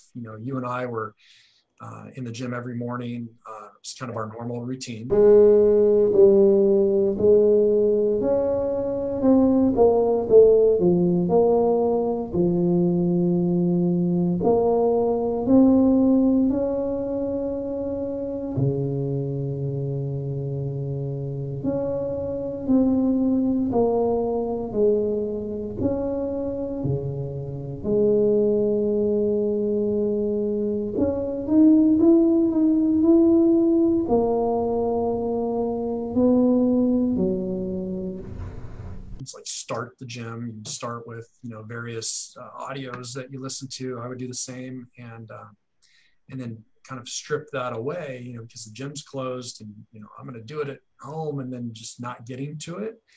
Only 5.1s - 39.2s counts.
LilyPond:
\new Staff \with { instrumentName = "tuba" } { \time 4/4 \tempo 4 = 58 gis4 g4 gis4 cis'4 | c'8 ais8 a8 f8 ais4 f4~ | f4 ais4 c'4 cis'4~ | cis'4 cis2. |
cis'4 c'4 ais4 gis4 | cis'4 cis4 gis2~ | gis4 cis'8 dis'8 e'8 dis'8 e'4 | ais2 b4 fis4 | }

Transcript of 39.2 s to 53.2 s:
It's like start the gym. You start with you know various uh, audios that you listen to. I would do the same, and uh, and then kind of strip that away, you know, because the gym's closed, and you know I'm going to do it at home, and then just not getting to it.